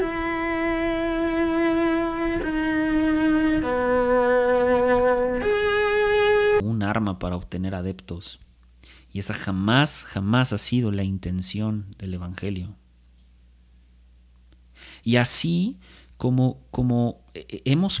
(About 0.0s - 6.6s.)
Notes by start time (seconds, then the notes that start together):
0.00 E4
2.42 D#4
3.62 B3
5.41 G#4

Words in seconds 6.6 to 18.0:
un arma para obtener adeptos. Y esa jamás, jamás ha sido la intención del Evangelio. Y así como, como hemos